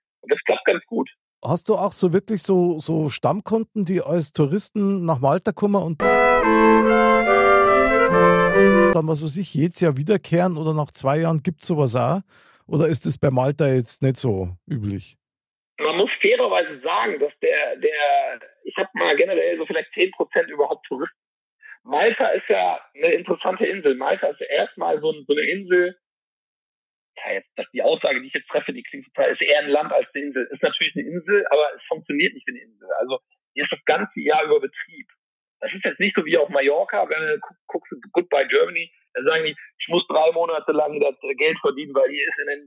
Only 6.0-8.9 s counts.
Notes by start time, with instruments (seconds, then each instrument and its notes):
6.00 double bass G#3, clarinet B3, flute B4, trumpet E5
6.40 double bass A3, clarinet E4, flute A4, trumpet C5
6.81 clarinet A4, flute C5
6.88 trumpet F5
7.25 double bass B3, clarinet G4, flute D5
7.66 double bass C4, trumpet E5
7.88 clarinet A4, flute C5
7.98 clarinet A#4
8.09 double bass F3, clarinet A4, trumpet D5
8.51 double bass G3, clarinet G4, flute B4
8.71 clarinet F4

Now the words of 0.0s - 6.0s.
Und das klappt ganz gut. Hast du auch so wirklich so, so Stammkunden, die als Touristen nach Malta kommen und